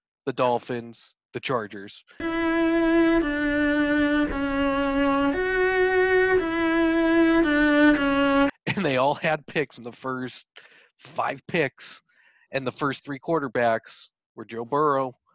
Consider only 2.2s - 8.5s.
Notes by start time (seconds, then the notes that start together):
2.20 E4
3.21 D4
4.31 C#4
5.33 F#4
6.39 E4
7.43 D4
7.96 C#4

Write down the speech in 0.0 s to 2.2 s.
the Dolphins, the Chargers,